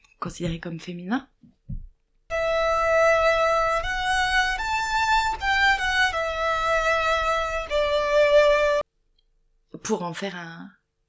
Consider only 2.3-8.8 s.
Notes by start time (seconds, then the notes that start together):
2.30 E5
3.83 F#5
4.58 A5
5.40 G5
5.78 F#5
6.12 E5
7.70 D5